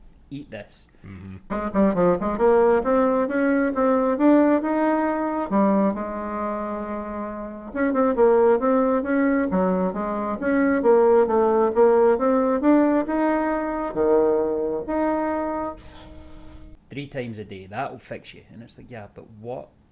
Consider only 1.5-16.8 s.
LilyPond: \new Staff \with { instrumentName = "bassoon" } { \time 4/4 \tempo 4 = 135 gis8 g8 f8 gis8 ais4 c'4 | cis'4 c'4 d'4 dis'4~ | dis'4 g4 gis2~ | gis2 cis'8 c'8 ais4 |
c'4 cis'4 fis4 gis4 | cis'4 ais4 a4 ais4 | c'4 d'4 dis'2 | dis2 dis'2 | }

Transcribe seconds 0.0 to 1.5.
Eat this. Mm-hmm.